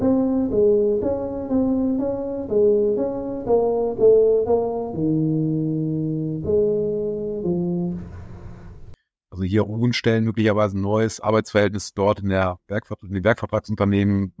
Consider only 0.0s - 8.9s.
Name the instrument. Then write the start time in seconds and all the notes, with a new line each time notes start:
tuba
0.00 C4
0.51 G#3
1.01 C#4
1.49 C4
1.98 C#4
2.49 G#3
2.96 C#4
3.46 A#3
3.99 A3
4.46 A#3
4.93 D#3
6.45 G#3
7.43 F3